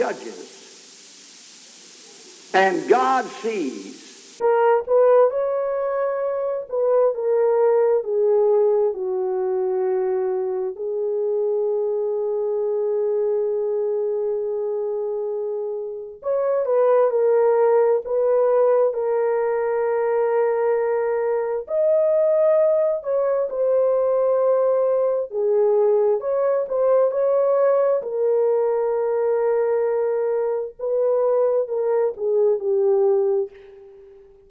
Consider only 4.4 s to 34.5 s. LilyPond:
\new Staff \with { instrumentName = "horn" } { \time 4/4 \tempo 4 = 66 ais'8 b'8 cis''4. b'8 ais'4 | gis'4 fis'2 gis'4~ | gis'1~ | gis'4 cis''8 b'8 ais'4 b'4 |
ais'2. dis''4~ | dis''8 cis''8 c''2 gis'4 | cis''8 c''8 cis''4 ais'2~ | ais'4 b'4 ais'8 gis'8 g'4 | }